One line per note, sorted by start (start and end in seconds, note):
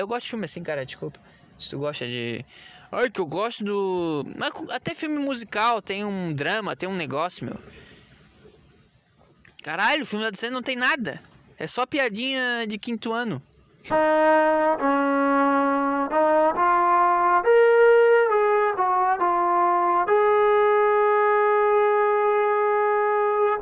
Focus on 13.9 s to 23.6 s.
13.90 14.78 D#4
14.78 16.10 C#4
16.10 16.54 D#4
16.55 17.43 F4
17.44 18.29 A#4
18.29 18.73 G#4
18.76 19.19 F#4
19.19 20.07 F4
20.07 23.60 G#4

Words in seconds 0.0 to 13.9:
Eu gosto de filme assim, cara, desculpa. Se tu gosta de. Ai, que eu gosto do. Mas até filme musical tem um drama, tem um negócio, meu. Caralho, o filme da DC não tem nada. É só piadinha de quinto ano.